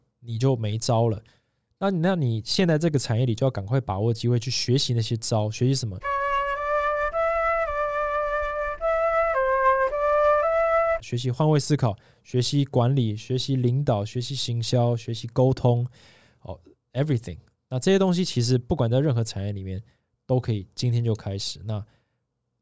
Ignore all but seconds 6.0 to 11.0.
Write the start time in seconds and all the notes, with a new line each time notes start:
6.03 C#5
6.56 D5
7.12 E5
7.66 D5
8.80 E5
9.34 C5
9.90 D5
10.42 E5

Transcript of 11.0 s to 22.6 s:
学习换位思考，学习管理，学习领导，学习行销，学习沟通，哦，everything。那这些东西其实不管在任何产业里面都可以，今天就开始。那